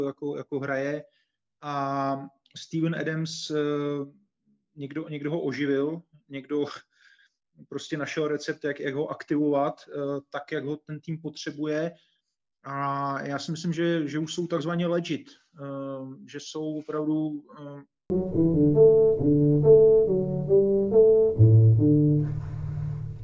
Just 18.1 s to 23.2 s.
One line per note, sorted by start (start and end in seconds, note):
18.10 18.32 F#3
18.34 18.53 E3
18.53 18.74 D3
18.74 19.17 A3
19.19 19.63 D3
19.63 20.06 A3
20.06 20.48 F#3
20.48 20.91 G3
20.91 21.35 A3
21.37 21.78 A2
21.78 22.21 D3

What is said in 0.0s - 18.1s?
jako, jako hraje. A Steven Adams, uh, někdo, někdo ho oživil, někdo prostě našel recept, jak, jak ho aktivovat, tak, jak ho ten tým potřebuje a já si myslím, že, že už jsou takzvaně legit, eh, že jsou opravdu eh,